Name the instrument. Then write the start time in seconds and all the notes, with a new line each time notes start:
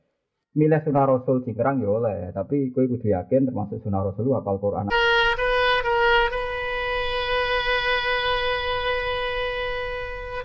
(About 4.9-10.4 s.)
oboe
4.90 A#4
5.37 B4
5.83 A#4
6.30 B4